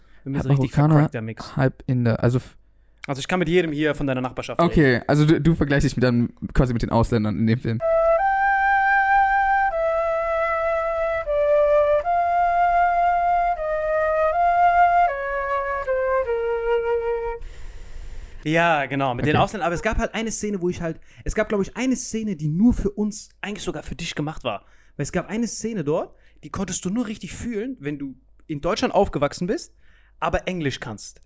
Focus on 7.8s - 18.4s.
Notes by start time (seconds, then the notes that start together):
7.80 E5
8.17 G5
9.70 E5
11.25 D5
12.03 F5
13.56 D#5
14.32 F5
15.07 C#5
15.86 C5
16.25 A#4